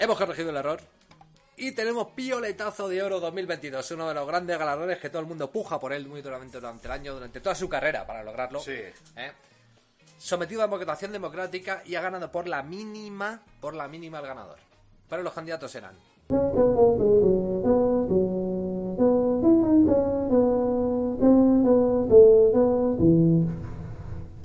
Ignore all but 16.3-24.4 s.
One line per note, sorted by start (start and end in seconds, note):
16.30 16.52 C#4
16.55 16.75 B3
16.75 16.97 A#3
16.99 17.21 G#3
17.21 17.63 F#3
17.63 18.08 B3
18.09 18.97 F#3
18.98 19.42 B3
19.42 19.62 E4
19.62 19.85 D#4
19.86 20.29 C#4
20.29 21.18 B3
21.20 21.64 C4
21.64 22.08 B3
22.09 22.53 A3
22.53 22.97 B3
22.99 23.43 E3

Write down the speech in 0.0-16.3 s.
Hemos corregido el error. Y tenemos Pioletazo de Oro 2022, uno de los grandes galardones que todo el mundo puja por él muy duramente durante el año, durante toda su carrera para lograrlo. Sí. ¿Eh? Sometido a votación democrática y ha ganado por la mínima, por la mínima el ganador. Pero los candidatos eran